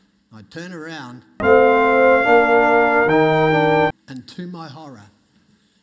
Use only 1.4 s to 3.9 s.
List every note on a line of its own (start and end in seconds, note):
1.40 2.25 A3
1.40 2.23 C4
1.40 2.26 C5
1.40 3.09 F5
2.23 3.05 A#3
2.23 3.06 D4
2.23 3.91 A#4
3.05 3.88 D#3
3.05 3.51 D#4
3.05 3.91 G5
3.51 3.91 D4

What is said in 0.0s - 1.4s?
I turn around,